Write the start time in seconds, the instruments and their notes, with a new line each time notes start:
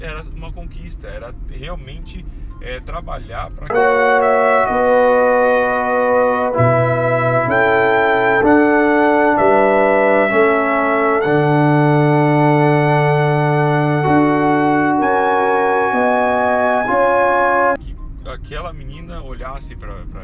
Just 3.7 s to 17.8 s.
3.70 tuba A#3, trombone F#4, horn C#5, trumpet F#5
4.21 trumpet E5
4.66 tuba B3, horn B4, trumpet D#5
6.53 tuba B2, trombone E4, trumpet E5
7.46 tuba C#4, horn A4, trumpet G5
8.42 tuba D4, trombone D4, trumpet F#5
9.37 tuba G3, horn B4, trumpet E5
10.29 tuba A3, trombone C#4, horn A4
11.21 tuba D3, trombone D4, trumpet F#5
14.03 tuba D4, trombone F#4
14.97 tuba C#4, horn A#4, trumpet G#5
15.92 tuba B3, horn D#5
16.86 tuba C#4, trombone F4, horn C#5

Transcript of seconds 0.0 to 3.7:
era uma conquista, era realmente é, trabalhar para